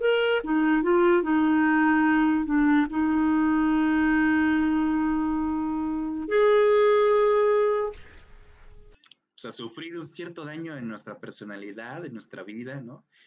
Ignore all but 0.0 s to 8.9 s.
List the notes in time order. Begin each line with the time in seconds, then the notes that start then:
0.00 A#4
0.43 D#4
0.82 F4
1.22 D#4
2.45 D4
2.89 D#4
6.28 G#4